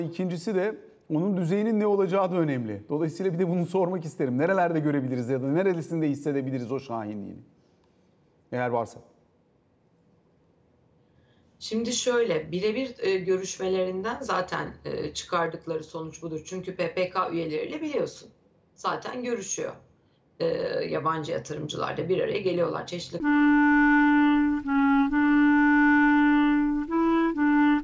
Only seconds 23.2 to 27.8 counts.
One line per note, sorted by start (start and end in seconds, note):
23.20 24.62 D4
24.63 25.09 C#4
25.09 26.86 D4
26.87 27.33 E4
27.33 27.80 D4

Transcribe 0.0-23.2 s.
ikincisi de onun düzeyinin ne olacağı da önemli. Dolayısıyla bir de bunu sormak isterim. Nerelerde görebiliriz ya da neresinde hissedebiliriz o şahinliğini? Eğer varsa. Şimdi şöyle birebir e, görüşmelerinden zaten e, çıkardıkları sonuç budur. Çünkü PPK üyeleriyle biliyorsun zaten görüşüyor. E, yabancı yatırımcılar da bir araya geliyorlar çeşitli